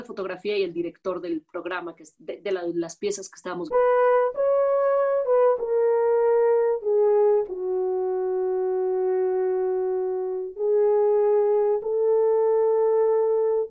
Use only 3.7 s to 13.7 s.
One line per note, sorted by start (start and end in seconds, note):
3.70 4.33 B4
4.34 5.25 C#5
5.25 5.57 B4
5.58 6.81 A#4
6.81 7.44 G#4
7.48 10.56 F#4
10.56 11.81 G#4
11.82 13.70 A4